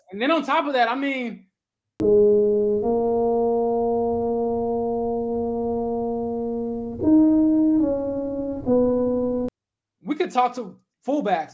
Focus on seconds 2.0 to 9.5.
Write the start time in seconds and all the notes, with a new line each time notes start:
2.00 G#3
2.82 A#3
7.02 D#4
7.79 C#4
8.66 B3